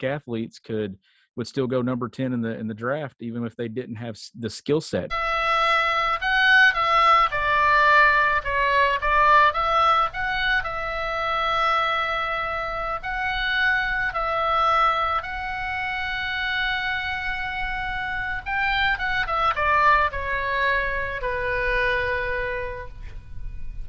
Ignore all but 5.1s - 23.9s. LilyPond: \new Staff \with { instrumentName = "oboe" } { \time 4/4 \tempo 4 = 108 e''2 fis''4 e''4 | d''2 cis''4 d''4 | e''4 fis''4 e''2~ | e''2~ e''16 fis''4.~ fis''16~ |
fis''16 e''2 fis''4.~ fis''16~ | fis''1 | g''4 fis''8 e''8 d''4 cis''4~ | cis''4 b'2. | }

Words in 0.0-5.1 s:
athletes could, would still go number 10 in the, in the draft, even if they didn't have the skill set.